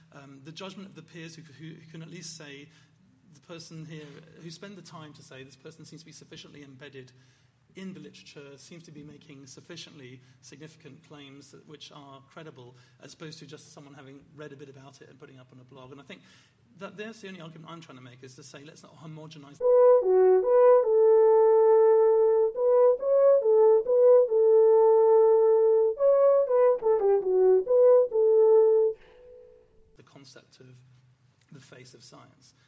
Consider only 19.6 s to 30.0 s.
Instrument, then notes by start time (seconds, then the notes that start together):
horn
19.60 B4
20.02 F#4
20.43 B4
20.83 A4
22.55 B4
22.99 C#5
23.41 A4
23.85 B4
24.28 A4
25.97 C#5
26.47 B4
26.82 A4
27.00 G4
27.22 F#4
27.66 B4
28.11 A4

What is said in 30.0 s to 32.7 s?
the concept of the face of science.